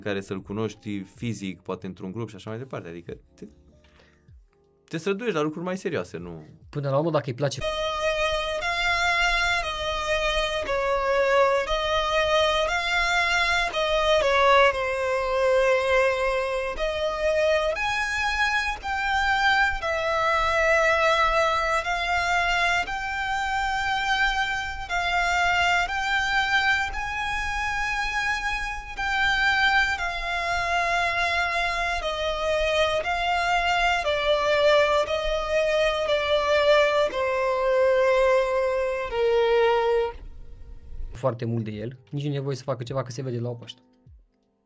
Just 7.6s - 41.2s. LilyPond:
\new Staff \with { instrumentName = "violin" } { \time 4/4 \tempo 4 = 59 dis''4 f''4 dis''4 cis''4 | dis''4 f''4 dis''8 cis''8 c''4~ | c''4 dis''4 gis''4 g''4 | e''2 f''4 g''4~ |
g''4 f''4 g''4 gis''4~ | gis''4 g''4 f''2 | dis''4 f''4 d''4 dis''4 | d''4 c''2 ais'4 | }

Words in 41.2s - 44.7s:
foarte mult de el, nici nu e nevoie să facă ceva, că se vede la o paște.